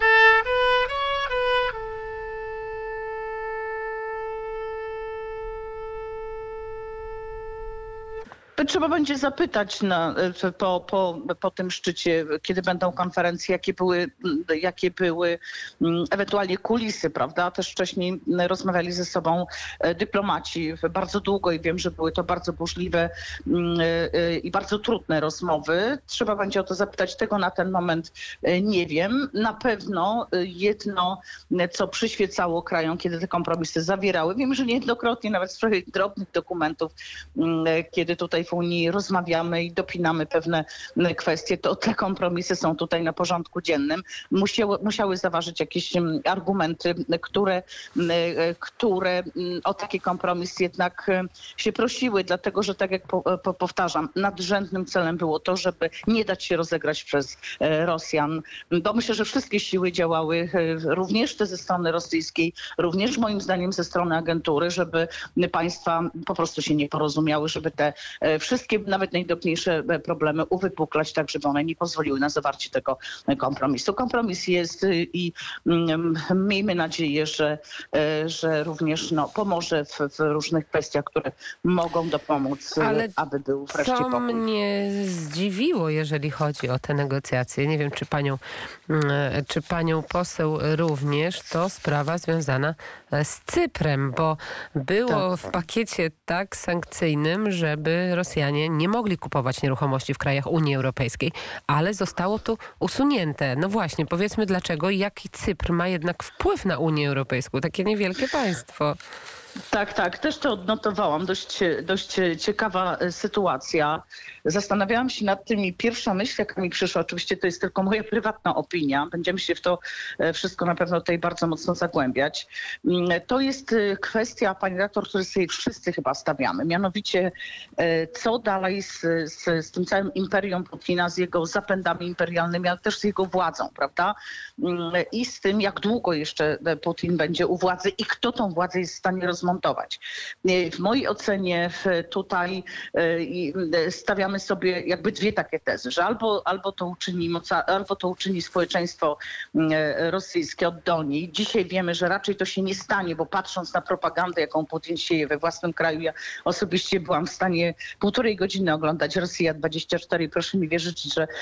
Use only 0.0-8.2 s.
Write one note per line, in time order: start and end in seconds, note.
0.00 0.43 A4
0.45 0.88 B4
0.88 1.29 C#5
1.29 1.72 B4
1.72 8.24 A4